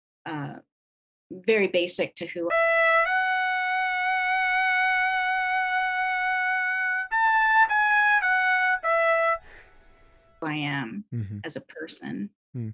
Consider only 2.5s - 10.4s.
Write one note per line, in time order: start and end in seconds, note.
2.50 3.05 E5
3.05 7.09 F#5
7.10 7.68 A5
7.68 8.21 G#5
8.21 8.79 F#5
8.83 9.40 E5